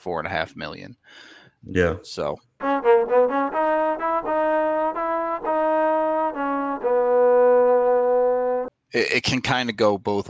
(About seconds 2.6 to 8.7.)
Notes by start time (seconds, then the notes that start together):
2.61 C#4
2.82 A#3
3.09 B3
3.28 C#4
3.52 D#4
3.99 E4
4.26 D#4
4.94 E4
5.45 D#4
6.34 C#4
6.82 B3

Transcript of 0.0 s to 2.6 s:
four and a half million. Yeah. So